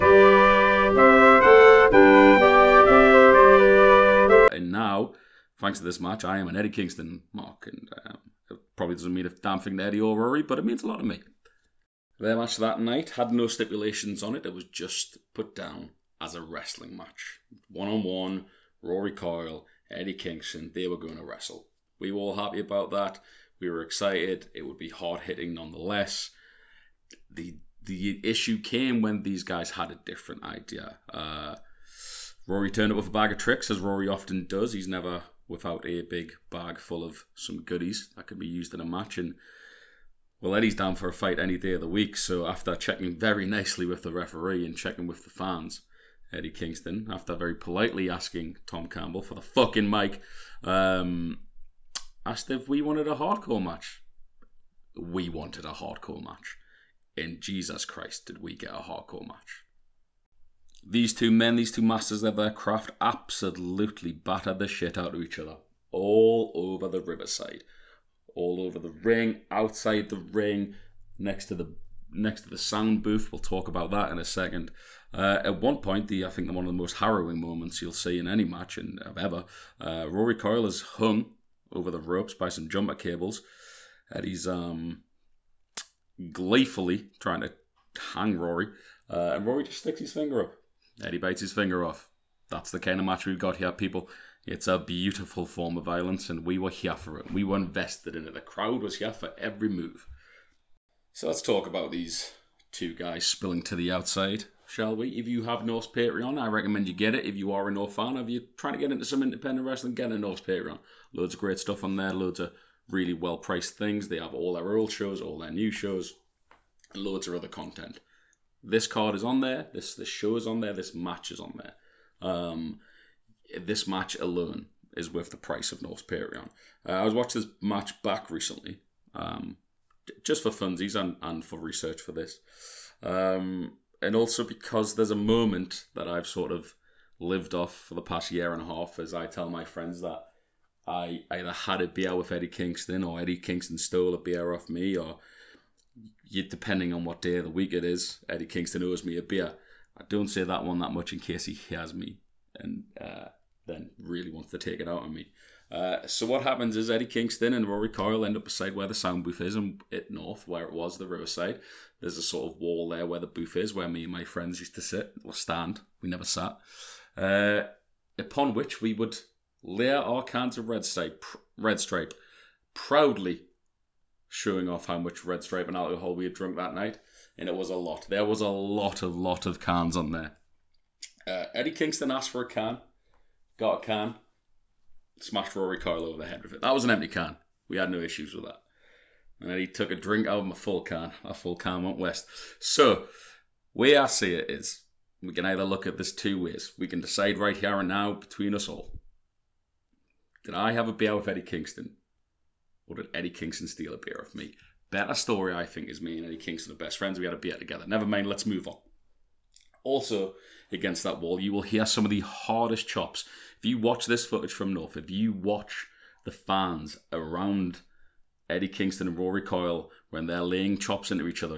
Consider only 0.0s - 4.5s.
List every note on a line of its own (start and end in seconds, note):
0.00 0.94 G3
0.00 1.42 G4
0.00 0.93 B4
0.00 0.94 D5
0.94 1.42 C4
0.94 1.91 C5
0.94 1.41 E5
1.41 1.91 A3
1.41 1.89 A4
1.41 1.88 F#5
1.90 2.36 G3
1.90 2.38 D4
1.90 2.38 B4
1.90 2.85 G5
2.36 2.83 B3
2.36 4.48 G4
2.36 3.11 D5
2.85 3.33 C4
2.85 3.33 E5
3.12 3.58 C5
3.33 4.28 G3
3.33 4.28 D5
3.58 4.29 B4
4.28 4.48 A3
4.28 4.48 C5
4.28 4.48 E5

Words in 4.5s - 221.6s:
and now, thanks to this match, I am an Eddie Kingston mark. And um, it probably doesn't mean a damn thing to Eddie or Rory, but it means a lot to me. Their match that night had no stipulations on it. It was just put down as a wrestling match. One on one, Rory Coyle, Eddie Kingston, they were going to wrestle. We were all happy about that. We were excited. It would be hard hitting nonetheless. The the issue came when these guys had a different idea. Uh, Rory turned up with a bag of tricks, as Rory often does. He's never without a big bag full of some goodies that could be used in a match. And well, Eddie's down for a fight any day of the week. So after checking very nicely with the referee and checking with the fans, Eddie Kingston, after very politely asking Tom Campbell for the fucking mic, um, asked if we wanted a hardcore match. We wanted a hardcore match. In Jesus Christ, did we get a hardcore match? These two men, these two masters of their craft, absolutely battered the shit out of each other. All over the riverside. All over the ring, outside the ring, next to the next to the sound booth. We'll talk about that in a second. Uh, at one point, the I think one of the most harrowing moments you'll see in any match and ever, uh, Rory Coyle is hung over the ropes by some jumper cables, and he's um, gleefully trying to hang Rory, uh, and Rory just sticks his finger up. Eddie bites his finger off. That's the kind of match we've got here, people. It's a beautiful form of violence, and we were here for it. We were invested in it. The crowd was here for every move. So let's talk about these two guys spilling to the outside, shall we? If you have North Patreon, I recommend you get it. If you are a North fan, if you're trying to get into some independent wrestling, get a North Patreon. Loads of great stuff on there, loads of really well priced things. They have all their old shows, all their new shows, and loads of other content this card is on there, this this show is on there, this match is on there. Um, this match alone is worth the price of North Patreon. Uh, I was watching this match back recently, um, just for funsies and, and for research for this. Um, and also because there's a moment that I've sort of lived off for the past year and a half as I tell my friends that I either had a beer with Eddie Kingston or Eddie Kingston stole a beer off me or you, depending on what day of the week it is, Eddie Kingston owes me a beer. I don't say that one that much in case he hears me and uh, then really wants to take it out on me. Uh, so what happens is Eddie Kingston and Rory Coyle end up beside where the sound booth is and it north where it was the riverside. There's a sort of wall there where the booth is where me and my friends used to sit or stand. We never sat. Uh, upon which we would layer our cans of red stripe, red stripe proudly showing off how much red stripe and alcohol we had drunk that night, and it was a lot. There was a lot, a lot of cans on there. Uh, Eddie Kingston asked for a can, got a can, smashed Rory Coyle over the head with it. That was an empty can. We had no issues with that. And then he took a drink out of my full can. A full can went west. So, way I see it is, we can either look at this two ways. We can decide right here and now between us all. Did I have a beer with Eddie Kingston? Or did Eddie Kingston steal a beer off me? Better story, I think, is me and Eddie Kingston are best friends. We had a beer together. Never mind, let's move on. Also, against that wall, you will hear some of the hardest chops. If you watch this footage from North, if you watch the fans around Eddie Kingston and Rory Coyle when they're laying chops into each other